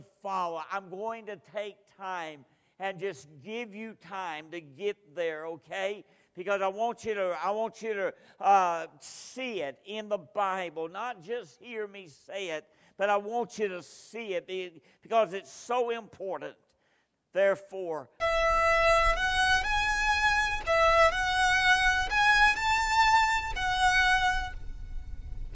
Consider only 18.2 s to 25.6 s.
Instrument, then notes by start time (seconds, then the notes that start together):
violin
18.20 E5
19.16 F#5
19.63 G#5
20.66 E5
21.11 F#5
22.10 G#5
22.55 A5
23.55 F#5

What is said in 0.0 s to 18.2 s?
follow. I'm going to take time and just give you time to get there, okay? Because I want you to, I want you to uh, see it in the Bible, not just hear me say it, but I want you to see it because it's so important. Therefore,